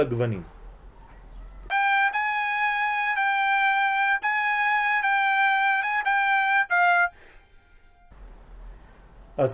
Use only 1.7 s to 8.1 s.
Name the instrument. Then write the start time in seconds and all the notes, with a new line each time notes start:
trumpet
1.70 G5
2.13 G#5
3.16 G5
4.22 G#5
5.02 G5
5.82 G#5
6.04 G5
6.69 F5